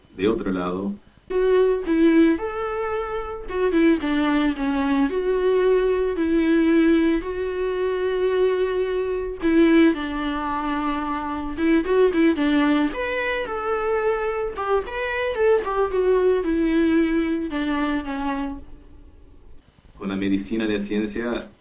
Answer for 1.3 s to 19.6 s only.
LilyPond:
\new Staff \with { instrumentName = "viola" } { \time 4/4 \tempo 4 = 111 fis'4 e'4 a'2 | fis'8 e'8 d'4 cis'4 fis'4~ | fis'4 e'2 fis'4~ | fis'2. e'4 |
d'2. e'8 fis'8 | e'8 d'4 b'4 a'4.~ | a'8 g'8 b'4 a'8 g'8 fis'4 | e'2 d'4 cis'4 | }